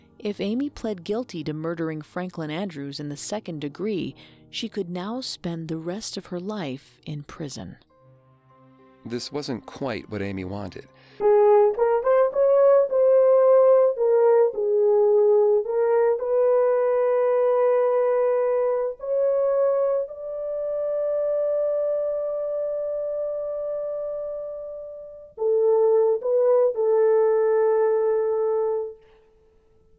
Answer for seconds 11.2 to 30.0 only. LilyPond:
\new Staff \with { instrumentName = "horn" } { \time 4/4 \tempo 4 = 108 gis'4 ais'8 c''8 cis''4 c''4~ | c''4 ais'4 gis'2 | ais'4 b'2.~ | b'2 cis''2 |
d''1~ | d''1~ | d''4. a'4. b'4 | a'1 | }